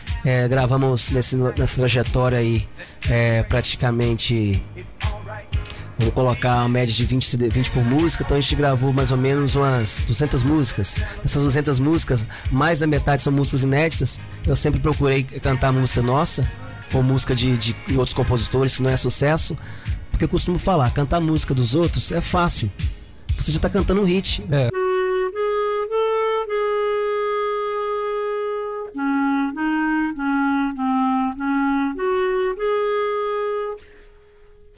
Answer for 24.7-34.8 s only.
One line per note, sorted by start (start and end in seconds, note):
24.70 25.31 F#4
25.31 25.87 G#4
25.87 26.46 A4
26.46 28.89 G#4
28.94 29.53 C#4
29.53 30.13 D#4
30.13 30.73 C#4
30.73 31.34 C4
31.35 31.95 C#4
31.95 32.55 F#4
32.56 33.77 G#4